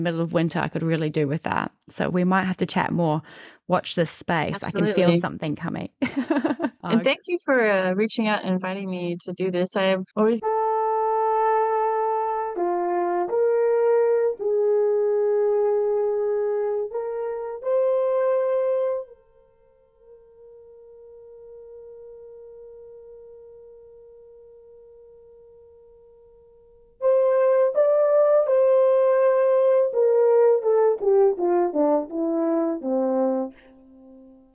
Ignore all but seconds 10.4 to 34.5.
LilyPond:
\new Staff \with { instrumentName = "horn" } { \time 4/4 \tempo 4 = 83 a'2. f'4 | ais'4. gis'2~ gis'8~ | gis'4 ais'4 c''2 | ais'1~ |
ais'1~ | ais'2. c''4 | d''4 c''2 ais'4 | a'8 g'8 f'8 d'8 e'4 c'4 | }